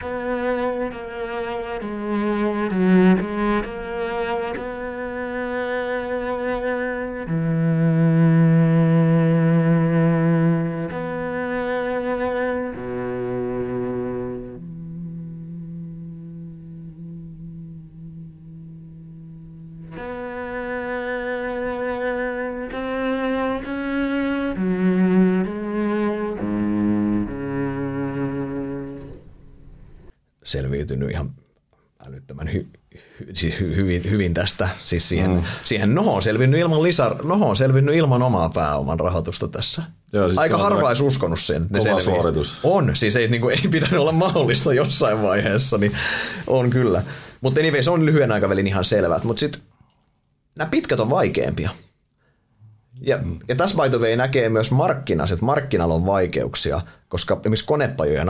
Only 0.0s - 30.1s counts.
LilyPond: \new Staff \with { instrumentName = "cello" } { \time 4/4 \tempo 4 = 66 b4 ais4 gis4 fis8 gis8 | ais4 b2. | e1 | b2 b,2 |
e1~ | e2 b2~ | b4 c'4 cis'4 fis4 | gis4 gis,4 cis2 | }